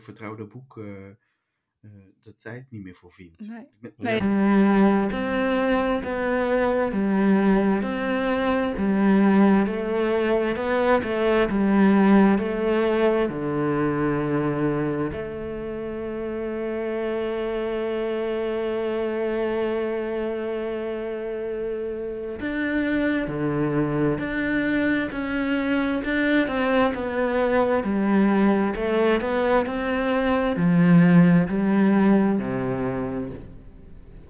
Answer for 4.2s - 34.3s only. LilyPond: \new Staff \with { instrumentName = "cello" } { \time 4/4 \tempo 4 = 66 g4 c'4 b4 g4 | c'4 g4 a4 b8 a8 | g4 a4 d2 | a1~ |
a1 | d'4 d4 d'4 cis'4 | d'8 c'8 b4 g4 a8 b8 | c'4 f4 g4 c4 | }